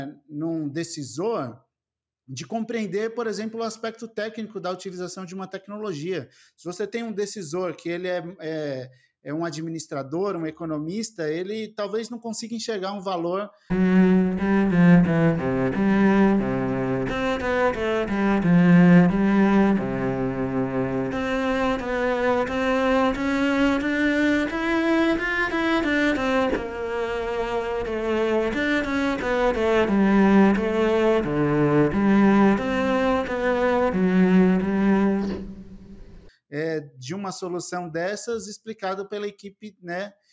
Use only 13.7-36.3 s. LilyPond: \new Staff \with { instrumentName = "cello" } { \time 4/4 \tempo 4 = 89 fis4 g8 f8 e8 c8 g4 | c4 c'8 b8 a8 g8 f4 | g4 c2 c'4 | b4 c'4 cis'4 d'4 |
e'4 f'8 e'8 d'8 c'8 ais4~ | ais4 a4 d'8 cis'8 b8 a8 | g4 a4 d4 g4 | c'4 b4 fis4 g4 | }